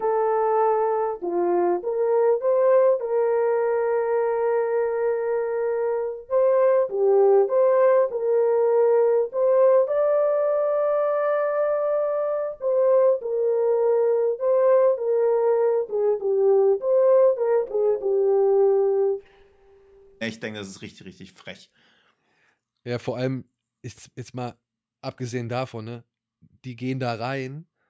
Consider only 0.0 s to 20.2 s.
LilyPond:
\new Staff \with { instrumentName = "horn" } { \time 4/4 \tempo 4 = 100 a'2 f'4 ais'4 | c''4 ais'2.~ | ais'2~ ais'8 c''4 g'8~ | g'8 c''4 ais'2 c''8~ |
c''8 d''2.~ d''8~ | d''4 c''4 ais'2 | c''4 ais'4. gis'8 g'4 | c''4 ais'8 gis'8 g'2 | }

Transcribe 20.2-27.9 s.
echt denkt, das ist richtig, richtig frech. Ja, vor allem, ist jetzt mal abgesehen davon, ne, die gehen da rein,